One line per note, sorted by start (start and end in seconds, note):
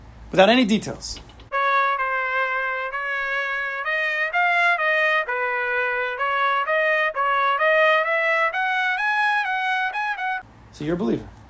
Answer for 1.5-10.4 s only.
1.51 1.98 C#5
1.98 2.91 C5
2.91 3.84 C#5
3.84 4.31 D#5
4.32 4.78 F5
4.78 5.25 D#5
5.27 6.18 B4
6.18 6.65 C#5
6.66 7.12 D#5
7.14 7.58 C#5
7.58 8.04 D#5
8.04 8.51 E5
8.52 8.97 F#5
8.97 9.44 G#5
9.44 9.91 F#5
9.93 10.16 G#5
10.17 10.40 F#5